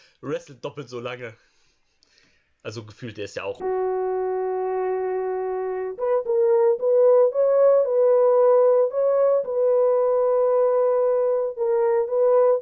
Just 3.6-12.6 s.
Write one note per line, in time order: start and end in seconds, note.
3.60 5.97 F#4
5.98 6.24 B4
6.25 6.78 A#4
6.79 7.31 B4
7.31 7.85 C#5
7.85 8.90 B4
8.90 9.44 C#5
9.44 11.56 B4
11.56 12.07 A#4
12.07 12.60 B4